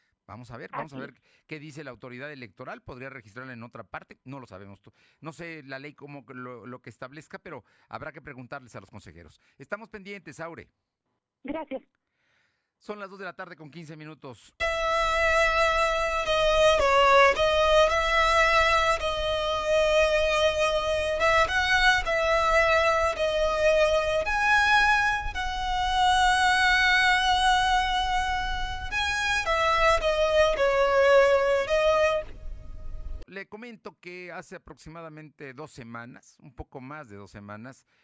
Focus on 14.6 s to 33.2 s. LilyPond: \new Staff \with { instrumentName = "violin" } { \time 4/4 \tempo 4 = 109 e''2. dis''4 | cis''4 dis''4 e''2 | dis''1 | e''8 fis''4 e''2 dis''8~ |
dis''4. gis''2 fis''8~ | fis''1~ | fis''2 gis''4 e''4 | dis''4 cis''2 dis''4 | }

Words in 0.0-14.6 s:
Vamos a ver, vamos a ver qué dice la autoridad electoral. ¿Podría registrarla en otra parte? No lo sabemos. No sé la ley cómo lo, que establezca, pero habrá que preguntarles a los consejeros. Estamos pendientes, Aure. Gracias. Son las 2 de la tarde con 15 minutos.